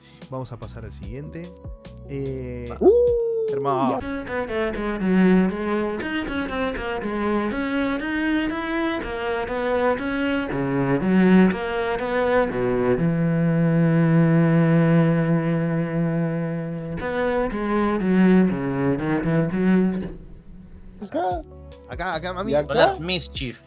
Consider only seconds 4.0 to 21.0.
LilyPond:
\new Staff \with { instrumentName = "cello" } { \time 4/4 \tempo 4 = 120 cis'8 b8 a8 gis8 fis4 gis4 | dis'8 cis'8 c'8 ais8 gis4 cis'4 | dis'4 e'4 ais4 b4 | cis'4 cis4 fis4 ais4 |
b4 b,4 e2~ | e1~ | e2 b4 gis4 | fis4 cis4 dis8 e8 fis4 | }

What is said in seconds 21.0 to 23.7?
y acá, acá, acá, a mí, y acá- las Mischief.